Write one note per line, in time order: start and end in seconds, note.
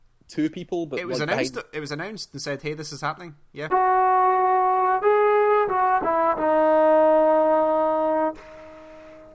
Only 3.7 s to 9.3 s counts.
3.70 5.02 F#4
5.02 5.68 G#4
5.68 6.01 F#4
6.03 6.36 E4
6.37 8.35 D#4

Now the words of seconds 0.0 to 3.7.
two people, but It was like, announced. behind- It was announced and said, "Hey, this is happening." Yeah.